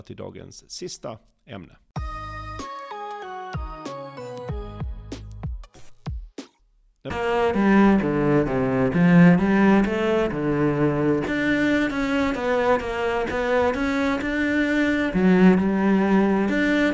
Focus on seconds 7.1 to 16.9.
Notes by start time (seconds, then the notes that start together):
7.10 A#3
7.54 G3
8.02 D3
8.46 C3
8.93 F3
9.38 G3
9.85 A3
10.31 D3
11.27 D4
11.90 C#4
12.34 B3
12.80 A#3
13.30 B3
13.74 C#4
14.21 D4
15.13 F#3
15.58 G3
16.48 D4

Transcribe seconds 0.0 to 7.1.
till dagens sista ämne. När